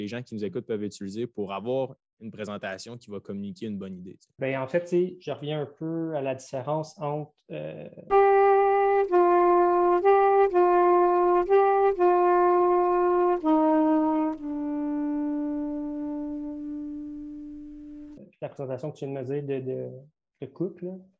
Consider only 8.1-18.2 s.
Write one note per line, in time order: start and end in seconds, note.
8.10 9.06 G4
9.07 10.01 F4
10.01 10.49 G4
10.49 11.45 F4
11.45 11.93 G4
11.94 13.38 F4
13.40 14.34 D#4
14.34 18.17 D4